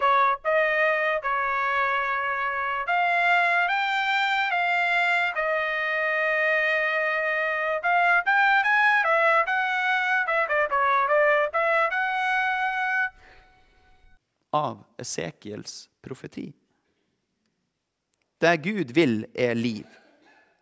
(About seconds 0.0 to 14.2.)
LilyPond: \new Staff \with { instrumentName = "trumpet" } { \time 4/4 \tempo 4 = 146 cis''4 dis''2 cis''4~ | cis''2. f''4~ | f''4 g''2 f''4~ | f''4 dis''2.~ |
dis''2. f''4 | g''4 gis''4 e''4 fis''4~ | fis''4 e''8 d''8 cis''4 d''4 | e''4 fis''2. | }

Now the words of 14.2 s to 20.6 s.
av Esekiels profeti. Det Gud vil, er liv.